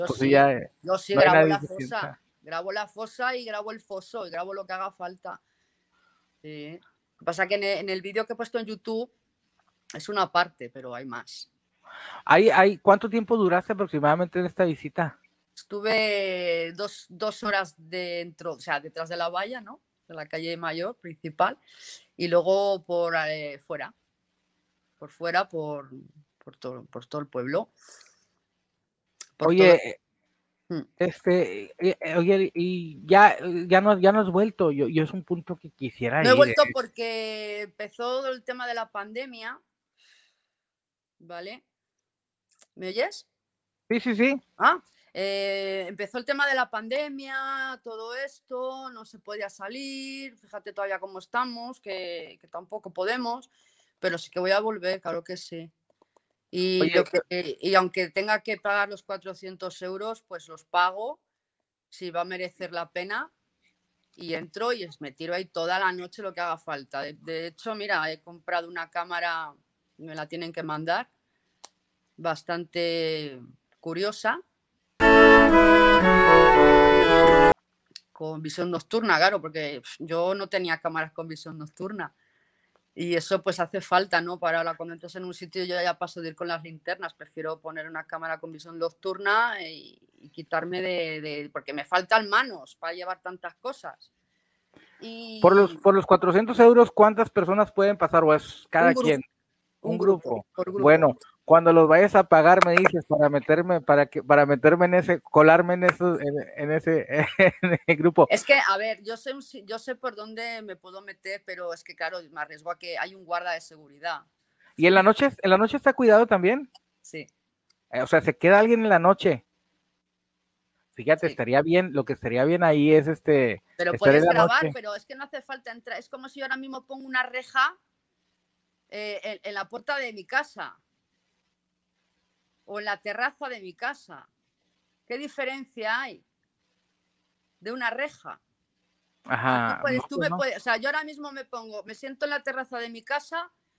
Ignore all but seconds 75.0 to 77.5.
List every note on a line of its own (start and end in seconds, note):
75.00 75.48 A3
75.00 75.49 C#4
75.00 76.03 E4
75.00 75.50 A4
75.48 75.99 G#3
75.48 76.00 E4
75.48 76.02 B4
75.99 76.24 F#3
75.99 77.01 F#4
75.99 77.05 A4
75.99 76.52 C#5
76.24 76.49 E3
76.52 77.05 D3
76.52 77.52 B4
77.01 77.52 E3
77.01 77.27 E4
77.01 77.52 G#4
77.30 77.52 D4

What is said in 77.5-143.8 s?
con visión nocturna, claro, porque yo no tenía cámaras con visión nocturna. Y eso pues hace falta, ¿no? Para ahora cuando entras en un sitio yo ya paso de ir con las linternas, prefiero poner una cámara con visión nocturna y, y quitarme de, de- porque me faltan manos para llevar tantas cosas. Y Por los, por los 400 euros, ¿cuántas personas pueden pasar? ¿O es cada Un grupo, quien? Un, grupo. por grupo. Bueno, cuando los vayas a pagar, me dices para meterme, para que, para meterme en ese, colarme en eso, en, en ese, en el grupo. Es que, a ver, yo sé, yo sé por dónde me puedo meter, pero es que, claro, me arriesgo a que hay un guarda de seguridad. ¿Y en la noche, en la noche está cuidado también? Sí. Eh, O sea, se queda alguien en la noche. Fíjate, Sí. estaría bien, lo que estaría bien ahí es este, Pero puedes grabar, noche. pero es que no hace falta entrar. Es como si yo ahora mismo pongo una reja eh, en, en la puerta de mi casa o en la terraza de mi casa. ¿Qué diferencia hay de una reja? ajá, tú puedes- no, tú me no. puedes- o sea, yo ahora mismo me pongo, me siento en la terraza de mi casa